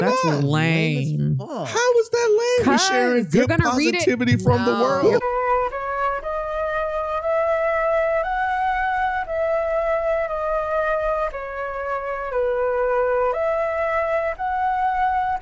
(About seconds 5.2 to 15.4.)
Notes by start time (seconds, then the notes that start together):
5.20 B4
5.70 C#5
6.22 D#5
7.21 E5
8.23 F#5
9.26 E5
10.28 D#5
11.32 C#5
12.31 B4
13.32 E5
14.36 F#5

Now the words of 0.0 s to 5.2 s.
that's not? lame. Fuck. How is that lame? We're 'Cause sharing you're good read it- positivity from the world. Who